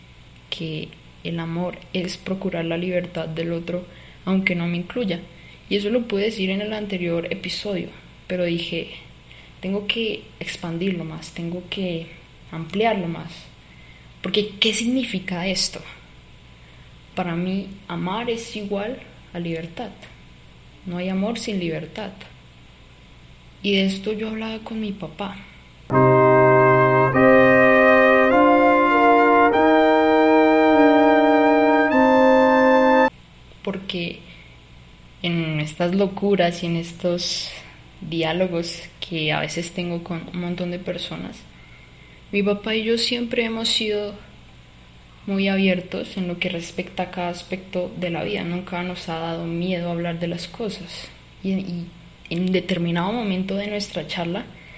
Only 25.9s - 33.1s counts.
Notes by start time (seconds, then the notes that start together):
25.90 C3 D#4 G4 C5
27.12 C4 G4 C5 D#5
28.30 D4 F4 F5
28.90 A#4
29.52 D#4 G5
30.72 D4
31.90 C4 C5 A5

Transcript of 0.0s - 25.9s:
que el amor es procurar la libertad del otro aunque no me incluya. Y eso lo pude decir en el anterior episodio, pero dije, tengo que expandirlo más, tengo que ampliarlo más. Porque, ¿qué significa esto? Para mí, amar es igual a libertad. No hay amor sin libertad. Y de esto yo hablaba con mi papá,